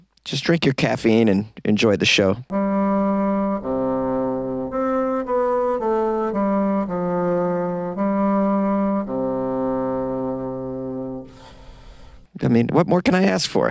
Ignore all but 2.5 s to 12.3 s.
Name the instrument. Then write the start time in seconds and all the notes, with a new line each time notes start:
bassoon
2.50 G3
3.62 C3
4.70 C4
5.25 B3
5.79 A3
6.32 G3
6.87 F3
7.95 G3
9.05 C3